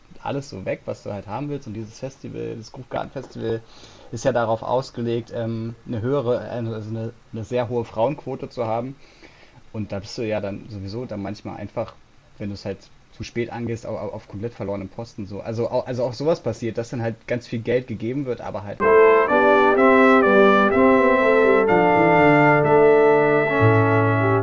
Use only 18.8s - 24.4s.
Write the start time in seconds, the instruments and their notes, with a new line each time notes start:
18.80 tuba A3, trombone E4, horn A4, trumpet C5
19.27 tuba B3, trombone D4, horn G4, trumpet D5
19.75 tuba C4, trombone C4, trumpet E5
20.22 trombone G3, tuba B3, trumpet D5
20.70 trombone C4, tuba C4, trumpet E5
20.98 tuba B3
21.19 tuba A3, horn A4
21.43 tuba G3
21.66 tuba F3, trombone D4, trumpet F5
21.95 tuba E3
22.16 tuba D3
22.63 tuba A3, trumpet E5
23.49 trombone C#4
23.59 tuba A2
24.20 horn G4